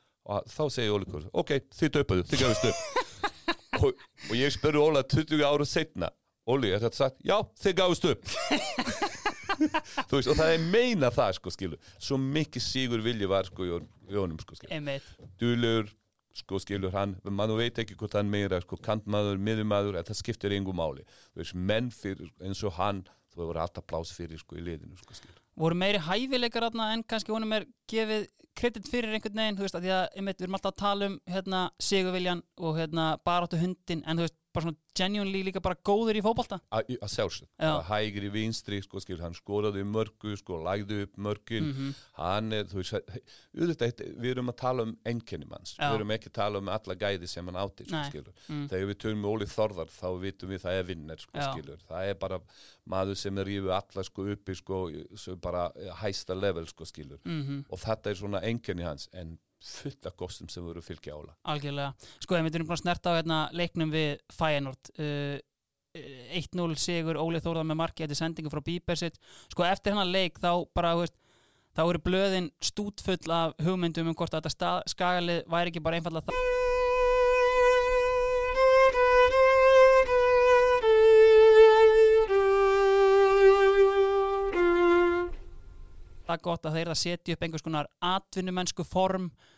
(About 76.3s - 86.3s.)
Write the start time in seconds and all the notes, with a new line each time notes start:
76.30 B4
78.54 C5
78.93 B4
79.30 C5
80.06 B4
80.81 A4
82.27 G4
84.54 F4